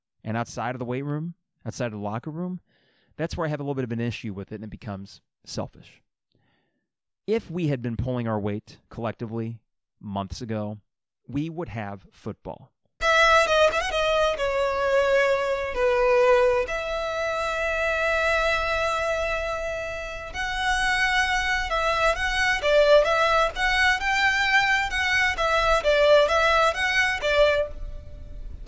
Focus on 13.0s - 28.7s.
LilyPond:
\new Staff \with { instrumentName = "violin" } { \time 4/4 \tempo 4 = 131 e''4 dis''8 e''16 fis''16 dis''4 cis''4~ | cis''2 b'2 | e''1~ | e''1 |
fis''2. e''4 | fis''4 d''4 e''4 fis''4 | g''2 fis''4 e''4 | d''4 e''4 fis''4 d''4 | }